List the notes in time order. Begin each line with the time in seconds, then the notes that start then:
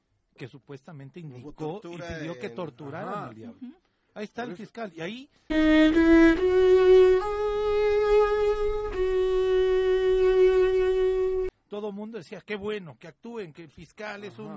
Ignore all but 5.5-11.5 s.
5.50 D#4
5.93 E4
6.37 F#4
7.20 G#4
8.93 F#4